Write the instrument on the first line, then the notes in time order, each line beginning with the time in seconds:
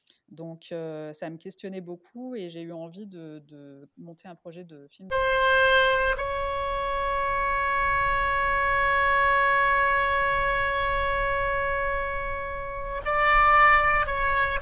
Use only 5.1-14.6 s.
oboe
5.10 C5
6.17 C#5
13.05 D5
14.06 C#5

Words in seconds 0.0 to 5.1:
Donc ça me questionnait beaucoup et j'ai eu envie de, monter un projet de film